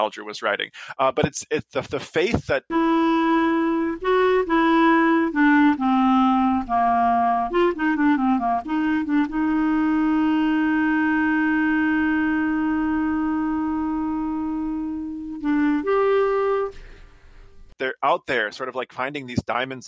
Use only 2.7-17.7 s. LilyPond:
\new Staff \with { instrumentName = "clarinet" } { \time 4/4 \tempo 4 = 137 e'2. fis'4 | e'2 d'4 c'4~ | c'4 ais2 f'8 dis'8 | d'8 c'8 ais8 dis'4 d'8 dis'4~ |
dis'1~ | dis'1~ | dis'1~ | dis'4 d'4 g'2 | }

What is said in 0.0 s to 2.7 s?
Alger was writing. Uh, but it's it's the, the faith that